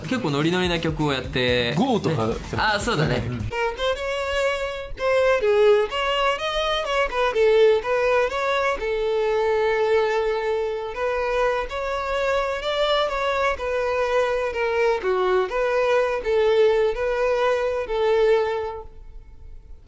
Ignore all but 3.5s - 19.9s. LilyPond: \new Staff \with { instrumentName = "violin" } { \time 4/4 \tempo 4 = 125 ais'8 c''8 cis''2 c''4 | gis'4 cis''4 dis''4 cis''8 b'8 | a'4 b'4 cis''4 a'4~ | a'2.~ a'8 b'8~ |
b'4 cis''2 d''4 | cis''4 b'2 ais'4 | fis'4 b'4. a'4. | b'2 a'2 | }